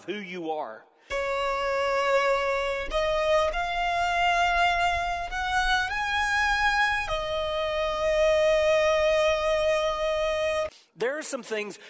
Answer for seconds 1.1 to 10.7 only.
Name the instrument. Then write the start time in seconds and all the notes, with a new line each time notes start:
violin
1.10 C#5
2.90 D#5
3.52 F5
5.29 F#5
5.90 G#5
7.07 D#5